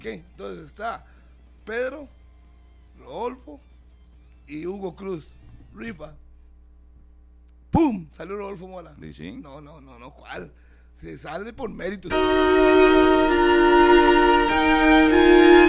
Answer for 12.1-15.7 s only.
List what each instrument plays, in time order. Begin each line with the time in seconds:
12.10 cello D#4, viola F#4, violin A#4 D#5
13.27 cello D4, viola F4, violin A#5
14.48 viola D#4, cello D#4, violin G5
15.10 viola F4, violin G#5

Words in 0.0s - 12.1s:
qué? Entonces está Pedro, Rodolfo y Hugo Cruz. Rifa. ¡Pum! Salió Rodolfo Mora. ¿Sí? No, no, no, no, ¿cuál? Se sale por mérito.